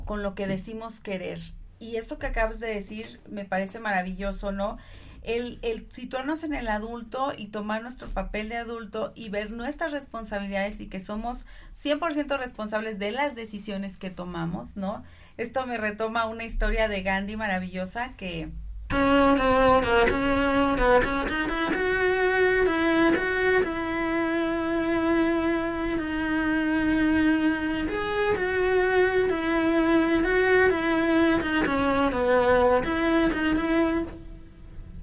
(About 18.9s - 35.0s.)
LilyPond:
\new Staff \with { instrumentName = "cello" } { \time 4/4 \tempo 4 = 127 cis'4 c'4 ais8 cis'4. | b8 cis'8 dis'8 e'8 fis'2 | e'4 fis'4 e'2~ | e'2. dis'4~ |
dis'2. gis'4 | fis'2 e'2 | fis'4 e'4. dis'8 cis'4 | b4. e'4 dis'8 e'4 | }